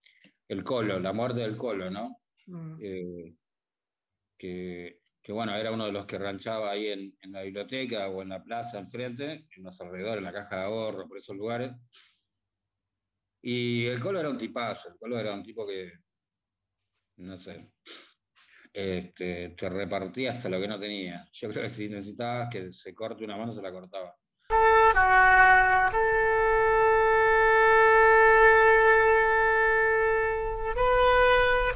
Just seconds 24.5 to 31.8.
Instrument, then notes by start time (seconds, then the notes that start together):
oboe
24.50 A4
24.94 F#4
25.93 A4
30.76 B4